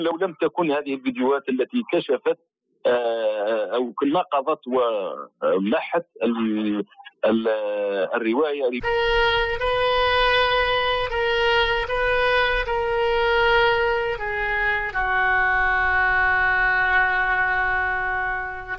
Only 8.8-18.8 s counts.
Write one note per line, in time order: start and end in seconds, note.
8.83 9.59 A#4
9.59 11.10 B4
11.10 11.87 A#4
11.88 12.65 B4
12.66 14.18 A#4
14.18 14.93 G#4
14.93 18.78 F#4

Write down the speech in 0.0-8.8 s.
لو لم تكن هذه الفيديوهات التي كشفت آه، أو نقضت ومحت الرواية